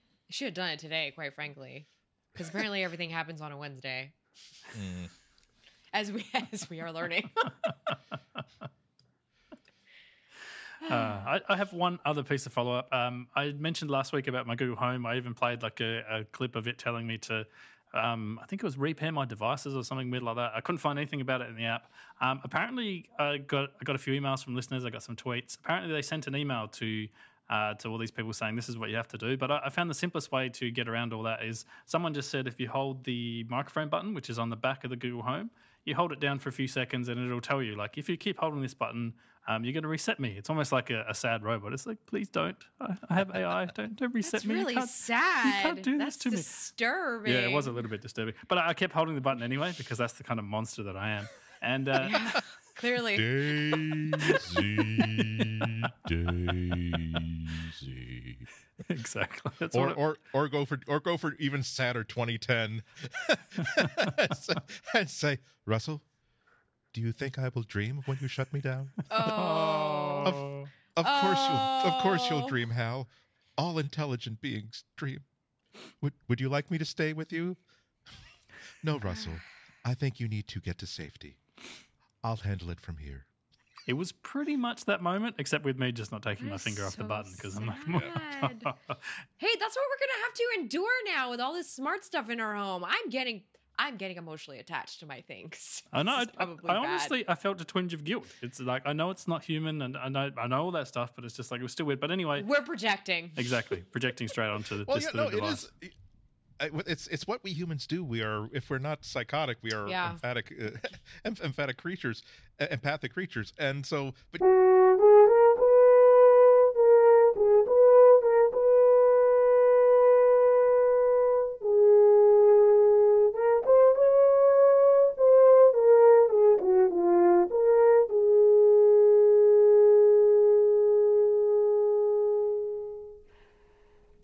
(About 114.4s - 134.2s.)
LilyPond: \new Staff \with { instrumentName = "horn" } { \time 4/4 \tempo 4 = 102 fis'4 gis'8 ais'8 b'2 | ais'4 gis'8 b'4 ais'8 b'4~ | b'1~ | b'16 gis'2. ais'8 c''16~ |
c''16 cis''2 c''4 ais'8.~ | ais'16 gis'8 fis'8 f'4 ais'4 gis'8.~ | gis'1~ | gis'1 | }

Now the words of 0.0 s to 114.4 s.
They should have done it today, quite frankly, because apparently everything happens on a Wednesday. Hmm. As we as we are learning. Uh, I, I have one other piece of follow up. Um, I mentioned last week about my Google Home. I even played like a, a clip of it telling me to, um, I think it was repair my devices or something weird like that. I couldn't find anything about it in the app. Um, apparently, I got I got a few emails from listeners. I got some tweets. Apparently, they sent an email to. Uh, to all these people saying this is what you have to do, but I, I found the simplest way to get around all that is someone just said if you hold the microphone button, which is on the back of the Google Home, you hold it down for a few seconds and it'll tell you like if you keep holding this button, um, you're going to reset me. It's almost like a, a sad robot. It's like please don't. I, I have AI. Don't don't reset That's me. You really can't- sad. You can't do That's this to me. disturbing. Yeah, it was a little bit disturbing, but I, I kept holding the button anyway because that's the kind of monster that I am. And uh, Clearly. Daisy, Daisy. exactly, that's Or, or or go for or go for even sadder 2010 and say- Russell do you think I will dream when you shut me down Oh. Of course you'll of course Oh. you'll dream, Hal. All intelligent beings dream. Would would you like me to stay with you? No, Russell. I think you need to get to safety. I'll handle it from here. It was pretty much that moment, except with me just not taking my That's finger off the button because I'm like, hey, that's what we're gonna have to endure now with all this smart stuff in our home. I'm getting, I'm getting emotionally attached to my things. I know. This I, I honestly, I felt a twinge of guilt. It's like I know it's not human, and I know I know all that stuff, but it's just like it was still weird. But anyway, we're projecting. exactly projecting straight onto the Well, this yeah, no, little it device. is. It's it's what we humans do. We are if we're not psychotic, we are Yeah. emphatic, uh, emphatic creatures, empathic creatures. And so, but